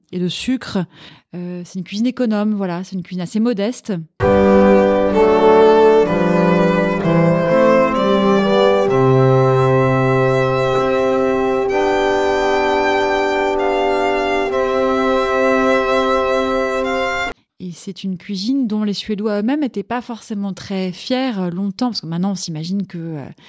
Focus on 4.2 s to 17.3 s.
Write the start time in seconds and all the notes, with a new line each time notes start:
4.20 G3 B3 D4 G4
5.13 F#3 A3 A4
6.06 F3 G3 B4
7.01 E3 E4 C5
7.47 A3 C4
7.94 G3 G4 D5
8.42 B3
8.87 C3 C4 E5
10.78 C4
11.68 B3 D4 G5
13.58 F5
14.49 C4 E5
16.84 F5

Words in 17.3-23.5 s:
Et c'est une cuisine dont les Suédois eux-mêmes n'étaient pas forcément très fiers euh, longtemps, parce que maintenant on s'imagine que euh,